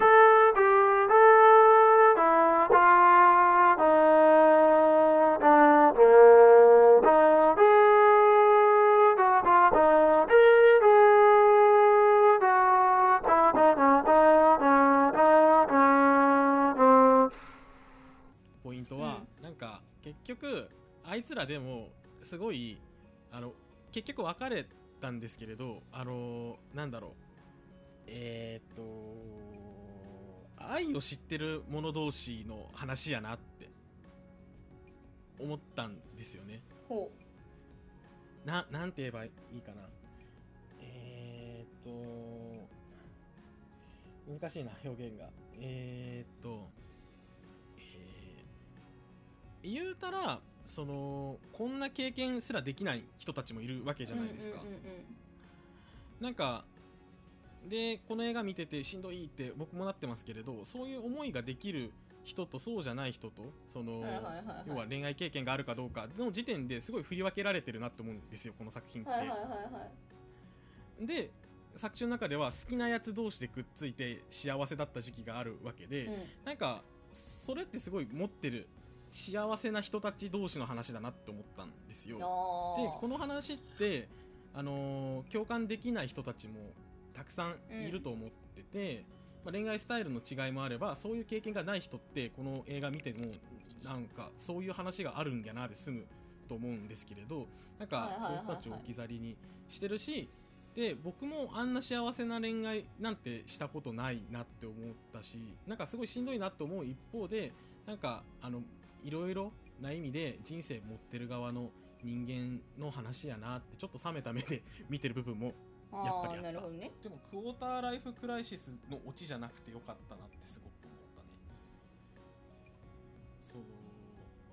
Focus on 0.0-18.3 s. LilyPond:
\new Staff \with { instrumentName = "trombone" } { \time 4/4 \tempo 4 = 111 a'4 g'4 a'2 | e'4 f'2 dis'4~ | dis'2 d'4 ais4~ | ais4 dis'4 gis'2~ |
gis'4 fis'8 f'8 dis'4 ais'4 | gis'2. fis'4~ | fis'8 e'8 dis'8 cis'8 dis'4 cis'4 | dis'4 cis'2 c'4 | }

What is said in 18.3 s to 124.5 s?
ポイントは、なんか結局あいつらでもすごいあの結局別れたんですけれどあのなんだろう。えー、っと愛を知ってる者同士の話やなって思ったんですよね。ほななんて言えばいいかな。えー、っと難しいな表現が。えー、っとえー言うたらそのこんな経験すらできない人たちもいるわけじゃないですか、うんうんうんなんかでこの映画見ててしんどいって僕もなってますけれどそういう思いができる人とそうじゃない人とその、はいはいはいはい。要は恋愛経験があるかどうかの時点ですごい振り分けられてるなって思うんですよこの作品って。はいはいはいはい。で作中の中では好きなやつ同士でくっついて幸せだった時期があるわけで、うん。なんかそれってすごい持ってる幸せな人たち同士の話だなって思ったんですよ。でこの話って、あのー共感できない人たちもたくさんいると思ってて、まあ、恋愛スタイルの違いもあればそういう経験がない人ってこの映画見てもなんかそういう話があるんやなで済むと思うんですけれどなんかそういう人たちを置き去りにしてるしで僕もあんな幸せな恋愛なんてしたことないなって思ったしなんかすごいしんどいなと思う一方でなんかあのいろいろな意味で人生持ってる側の人間の話やなってちょっと冷めた目で見てる部分もやっぱりあった。なるほどね。でもクォーターライフクライシスのオチじゃなくてよかったなってすごく思ったね。そう